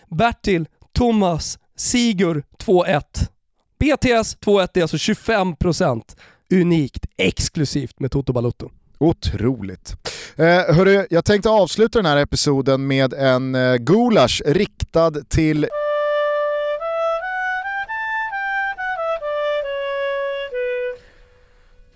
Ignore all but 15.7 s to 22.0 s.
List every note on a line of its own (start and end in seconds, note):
15.70 16.79 D5
16.79 17.20 E5
17.20 17.63 F#5
17.63 17.84 G5
17.87 18.30 A5
18.30 18.74 G5
18.77 18.96 F#5
18.96 19.18 E5
19.20 19.63 D5
19.63 20.50 C#5
20.51 20.95 B4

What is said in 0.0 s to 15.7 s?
Bertil Thomas Sigur 21. BTS 21 är alltså 25% unikt, exklusivt med Toto Balotto. Otroligt. Eh, hörru, jag tänkte avsluta den här episoden med en eh, gulasch riktad till